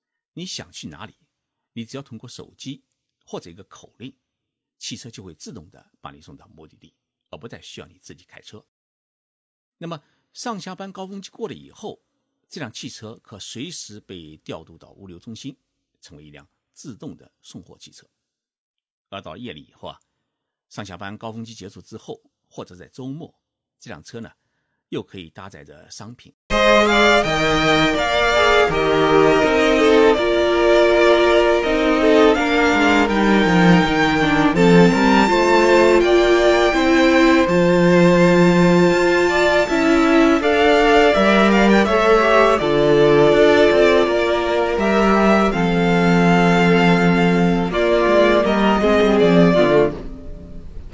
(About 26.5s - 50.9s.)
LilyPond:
<<
  \new Staff \with { instrumentName = "violin" } { \time 4/4 \tempo 4 = 82 dis''8 f''8 g''4 f''4 dis''4~ | dis''4 d''2 dis''4 | f''4 g''2 a''4~ | a''4 g''2 a''4~ |
a''2. f''4 | e''8 f''16 g''16 e''4 d''2~ | d''4 e''4 f''2~ | f''4 d''4 dis''4 d''4 | }
  \new Staff \with { instrumentName = "violin" } { \time 4/4 c''8 d''8 dis''4 d''4 ais'4~ | ais'8 a'8 ais'2~ ais'8 a'8 | ais'2. a'8 ais'8 | c''4 d''4 c''2~ |
c''4. d''8 e''4 d''4~ | d''4 cis''4 a'2 | ais'2 a'2~ | a'4 f'4 ais'8 gis'4 f'8 | }
  \new Staff \with { instrumentName = "viola" } { \time 4/4 gis'4 ais'4. gis'8 g'4 | dis'4 f'2 dis'4 | d'4 dis'4. d'8 c'4 | f'2 e'4 f'4~ |
f'2 e'4 a'4 | ais'4 a'8 g'8 f'2~ | f'4 g'4 c'2~ | c'4 ais4. c'4 b16 a16 | }
  \new Staff \with { instrumentName = "cello" } { \time 4/4 gis4 dis4 ais4 dis4 | c'4 ais2 c'4 | ais8 gis8 g8 f8 dis4 f8 g8 | a4 ais4 c'4 f4~ |
f4 f'4 cis'4 d'4 | g4 a4 d4 d'8 c'8 | ais4 g4 f2~ | f4 ais8 gis8 g8 gis16 g16 f8 d8 | }
>>